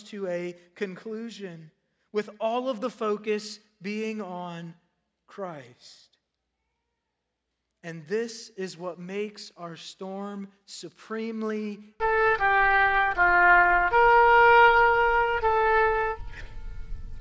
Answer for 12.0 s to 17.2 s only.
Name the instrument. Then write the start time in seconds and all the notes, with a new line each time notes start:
oboe
12.00 A4
12.39 G4
13.16 F4
13.91 A#4
15.42 A4